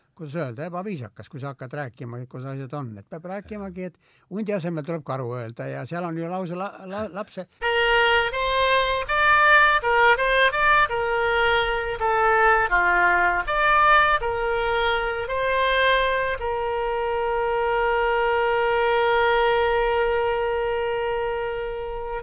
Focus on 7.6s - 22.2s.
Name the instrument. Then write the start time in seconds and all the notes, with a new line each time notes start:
oboe
7.61 A#4
8.32 C5
9.08 D5
9.82 A#4
10.17 C5
10.51 D5
10.89 A#4
11.99 A4
12.69 F4
13.46 D5
14.20 A#4
15.28 C5
16.39 A#4